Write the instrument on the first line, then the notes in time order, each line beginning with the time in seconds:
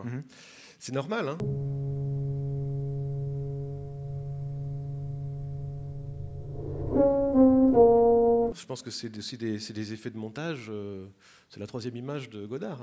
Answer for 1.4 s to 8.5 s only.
tuba
1.40 C#3
6.95 C#4
7.33 C4
7.73 A#3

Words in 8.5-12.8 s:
je pense que c'est aussi des, des, effets de montage. Euh, c'est la troisième image de Godard.